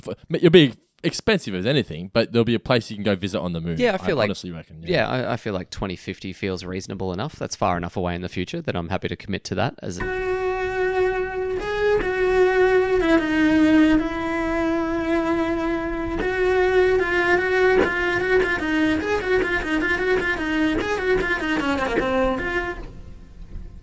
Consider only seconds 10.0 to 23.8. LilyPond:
\new Staff \with { instrumentName = "cello" } { \time 4/4 \tempo 4 = 150 fis'1 | gis'4 fis'2~ fis'8 e'8 | dis'2 e'2~ | e'2.~ e'8 fis'8~ |
fis'4. f'4 fis'4 f'8~ | f'8 fis'8 f'8 dis'4 gis'8 fis'8 f'8 | dis'8 f'8 fis'8 f'8 dis'4 gis'8 fis'8 | f'8 dis'8 cis'8 c'16 ais16 c'4 f'4 | }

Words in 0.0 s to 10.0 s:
it'll be expensive as anything, but there'll be a place you can go visit on the moon. Yeah, I feel like- honestly reckon. Yeah, I, I feel like 2050 feels reasonable enough. That's far enough away in the future that I'm happy to commit to that as